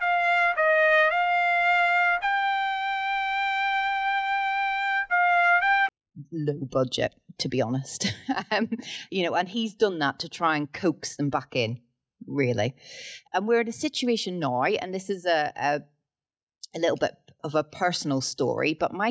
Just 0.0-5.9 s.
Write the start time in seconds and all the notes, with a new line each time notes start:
0.00 F5
0.56 D#5
1.10 F5
2.21 G5
5.09 F5
5.61 G5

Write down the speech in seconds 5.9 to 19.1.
low budget, to be honest. um, you know, and he's done that to try and coax them back in, really. And we're in a situation now, and this is a, a, a little bit of a personal story, but my